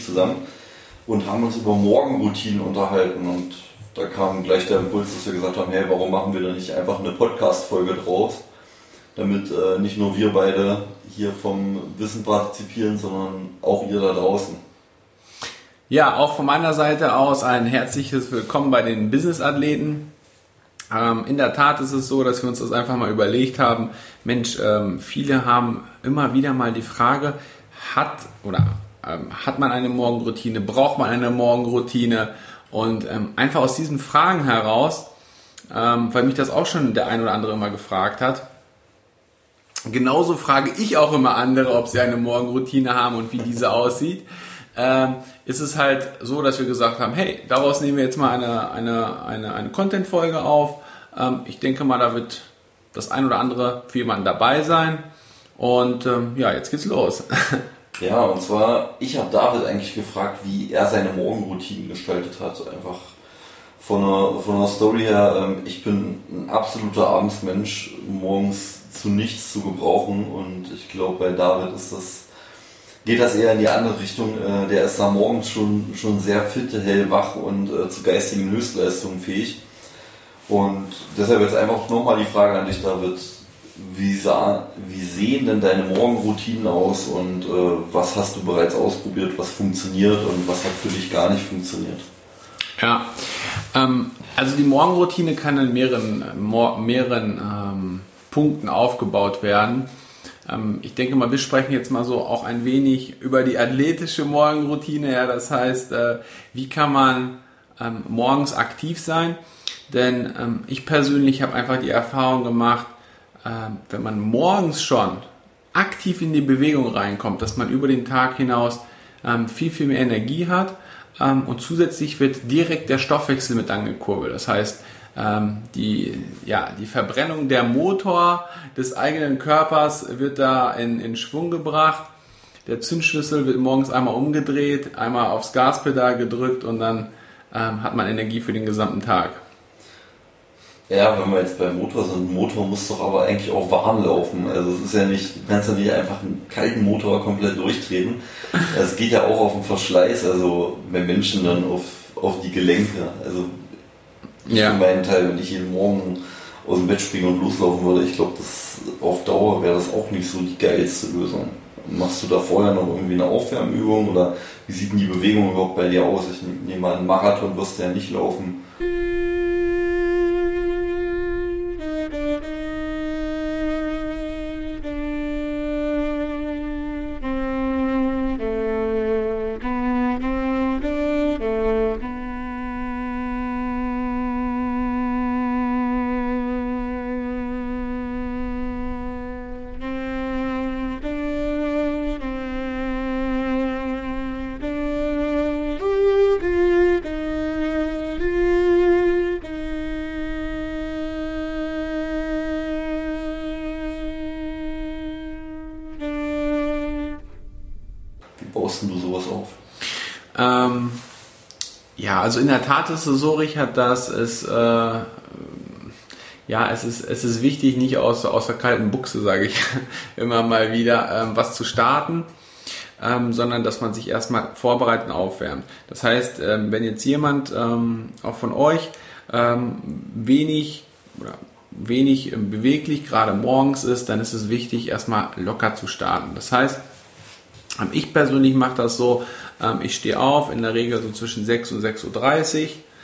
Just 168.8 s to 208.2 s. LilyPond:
\new Staff \with { instrumentName = "viola" } { \time 4/4 \tempo 4 = 50 f'2~ f'8 dis'16 d'16 dis'4~ | dis'4 d'2 c'4 | a4 b8 c'8 d'8 a8 b4~ | b1~ |
b4. c'4 d'4 c'8~ | c'4. d'4 g'8 f'8 dis'8~ | dis'8 f'4 dis'2~ dis'8~ | dis'2. d'4 | }